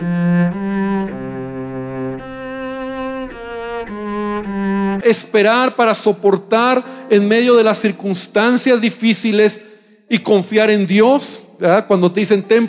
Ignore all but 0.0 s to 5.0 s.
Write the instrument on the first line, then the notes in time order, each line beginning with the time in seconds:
cello
0.00 F3
0.52 G3
1.10 C3
2.18 C4
3.31 A#3
3.88 G#3
4.44 G3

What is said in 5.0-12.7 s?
esperar, para soportar en medio de las circunstancias difíciles y confiar en Dios. Cuando te dicen ten